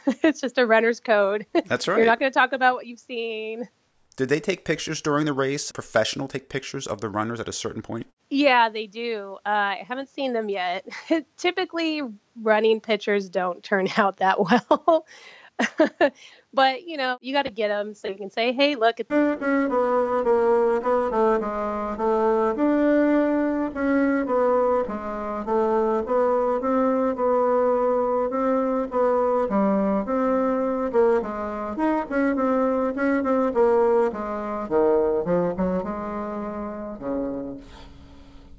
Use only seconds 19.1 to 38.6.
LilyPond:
\new Staff \with { instrumentName = "bassoon" } { \time 4/4 \tempo 4 = 104 d'8 cis'8 b4 ais4 b8 a8 | gis4 a4 d'2 | cis'4 b4 gis4 a4 | b4 c'4 b2 |
c'4 b4 g4 c'4~ | c'8 ais8 gis4 dis'8 cis'8 c'4 | cis'8 c'8 ais4 gis4 dis4 | f8 fis8 gis2 cis4 | }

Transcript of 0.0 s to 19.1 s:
it's just a runner's code. That's right. You're not going to talk about what you've seen. Did they take pictures during the race? Professional take pictures of the runners at a certain point? Yeah, they do. Uh, I haven't seen them yet. Typically, running pictures don't turn out that well. but, you know, you got to get them so you can say, hey, look at